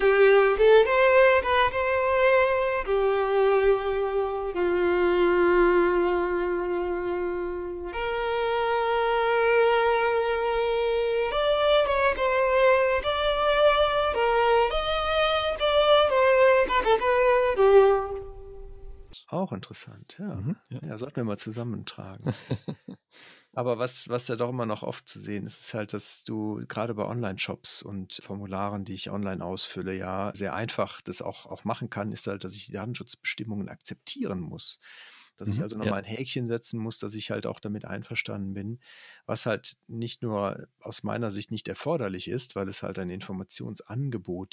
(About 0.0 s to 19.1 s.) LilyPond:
\new Staff \with { instrumentName = "violin" } { \time 4/4 \tempo 4 = 106 g'4 a'8 c''4 b'8 c''4~ | c''4 g'2. | f'1~ | f'2 ais'2~ |
ais'1 | d''4 cis''8 c''4. d''4~ | d''4 ais'4 dis''4. d''8~ | d''8 c''4 b'16 a'16 b'4 g'4 | }